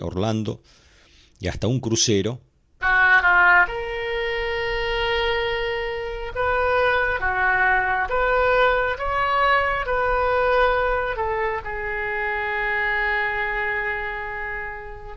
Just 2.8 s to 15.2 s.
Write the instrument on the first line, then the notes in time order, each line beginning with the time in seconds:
oboe
2.81 F#4
3.22 F4
3.67 A#4
6.35 B4
7.20 F#4
8.09 B4
8.98 C#5
9.86 B4
11.16 A4
11.64 G#4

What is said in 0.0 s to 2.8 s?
Orlando y hasta un crucero,